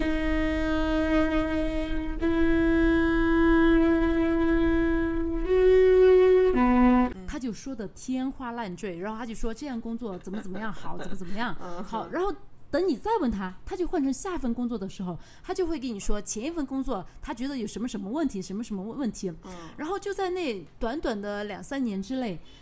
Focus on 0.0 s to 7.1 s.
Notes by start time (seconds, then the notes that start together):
0.00 D#4
2.20 E4
5.45 F#4
6.54 B3